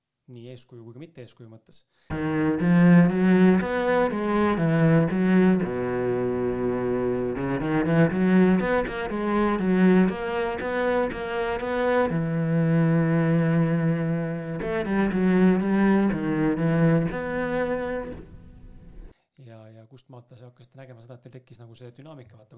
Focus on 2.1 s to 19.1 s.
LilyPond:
\new Staff \with { instrumentName = "cello" } { \time 4/4 \tempo 4 = 120 dis4 f4 fis4 b4 | gis4 e4 fis4 b,4~ | b,2~ b,8 cis8 dis8 e8 | fis4 b8 ais8 gis4 fis4 |
ais4 b4 ais4 b4 | e1~ | e4 a8 g8 fis4 g4 | dis4 e4 b2 | }